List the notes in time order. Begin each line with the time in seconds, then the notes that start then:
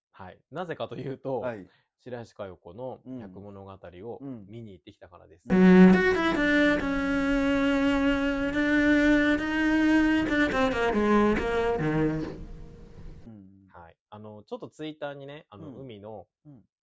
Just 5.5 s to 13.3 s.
5.50 F#3
5.93 F#4
6.15 E4
6.35 D4
6.80 C#4
8.53 D4
9.39 D#4
10.28 D4
10.51 C4
10.72 A#3
10.93 G#3
11.38 A#3
11.79 D#3